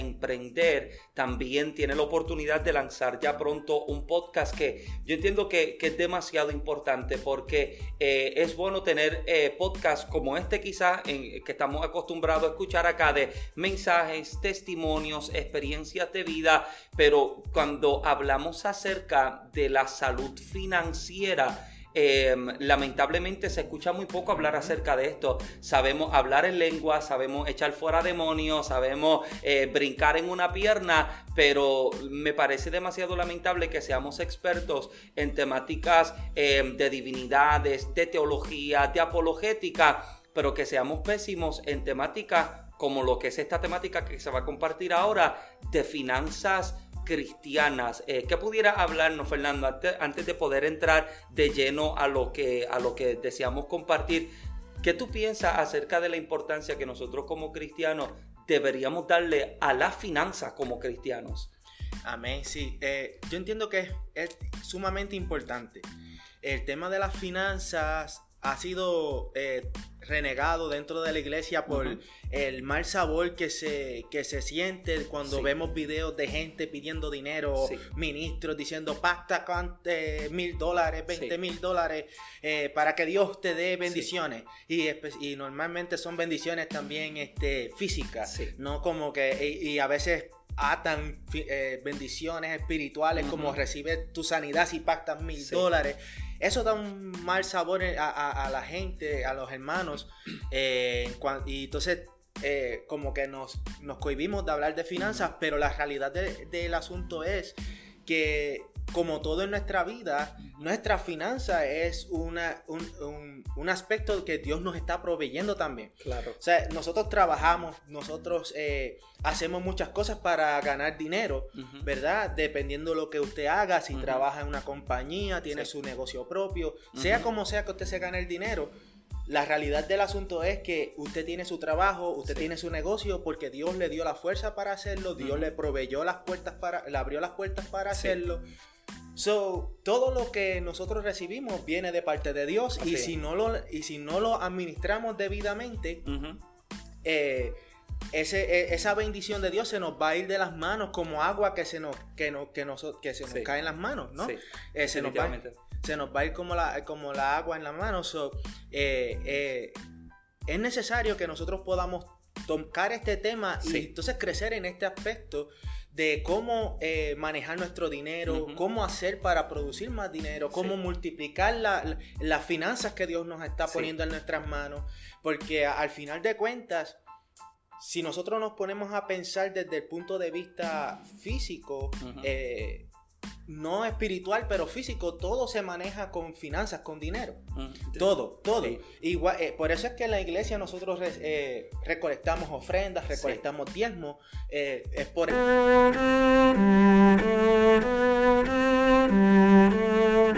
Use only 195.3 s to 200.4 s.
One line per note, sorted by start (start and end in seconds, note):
195.30 195.93 B3
195.94 196.55 C4
196.55 197.18 G3
197.20 197.81 A3
197.81 198.45 B3
198.46 199.09 C4
199.09 199.71 G3
199.71 200.34 A3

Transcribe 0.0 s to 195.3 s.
emprender, también tiene la oportunidad de lanzar ya pronto un podcast que yo entiendo que, es demasiado importante porque eh, es bueno tener eh, podcasts como este quizás que estamos acostumbrados a escuchar acá de mensajes, testimonios, experiencias de vida, pero cuando hablamos acerca de la salud financiera, Em, lamentablemente se escucha muy poco hablar acerca de esto. Sabemos hablar en lengua, sabemos echar fuera demonios, sabemos eh, brincar en una pierna, pero me parece demasiado lamentable que seamos expertos en temáticas em, de divinidades, de teología, de apologética, pero que seamos pésimos en temáticas como lo que es esta temática que se va a compartir ahora de finanzas cristianas. Eh, ¿Qué pudiera hablarnos, Fernando, antes, de poder entrar de lleno a lo que, a lo que deseamos compartir? ¿Qué tú piensas acerca de la importancia que nosotros como cristianos deberíamos darle a las finanzas como cristianos? Amén, sí. Eh, yo entiendo que es sumamente importante. El tema de las finanzas ha sido eh, renegado dentro de la iglesia por el mal sabor que se, que se siente cuando vemos videos de gente pidiendo dinero, ministros diciendo pasta con eh, mil dólares, veinte mil dólares, eh, para que Dios te dé bendiciones. Y, y, normalmente son bendiciones también este, físicas, no como que, y, a veces atan bendiciones espirituales como recibir tu sanidad si pactas mil dólares. Eso da un mal sabor a, la gente, a los hermanos. Eh, y entonces eh, como que nos, nos cohibimos de hablar de finanzas, pero la realidad del asunto es que como todo en nuestra vida, nuestra finanza es una, un, aspecto que Dios nos está proveyendo también. Claro. O sea, nosotros trabajamos, nosotros eh, hacemos muchas cosas para ganar dinero, ¿verdad? Dependiendo lo que usted haga, si trabaja en una compañía, tiene su negocio propio, sea como sea que usted se gane el dinero. La realidad del asunto es que usted tiene su trabajo, usted tiene su negocio porque Dios le dio la fuerza para hacerlo, Dios le proveyó las puertas para, le abrió las puertas para hacerlo. So, todo lo que nosotros recibimos viene de parte de Dios y si, no lo, y si no lo administramos debidamente, eh, ese, e, esa bendición de Dios se nos va a ir de las manos como agua que se nos, que que que se nos cae en las manos, ¿no? Eh, se, nos va, se, nos va, a ir como la, como la agua en las manos. So, eh, es necesario que nosotros podamos tocar este tema y entonces crecer en este aspecto de cómo eh, manejar nuestro dinero, cómo hacer para producir más dinero, cómo multiplicar las finanzas que Dios nos está poniendo en nuestras manos, porque al final de cuentas, si nosotros nos ponemos a pensar desde el punto de vista físico, no espiritual, pero físico, todo se maneja con finanzas, con dinero. Todo, todo. Igual, eh, por eso es que en la iglesia nosotros eh, recolectamos ofrendas, recolectamos diezmos. Eh, es por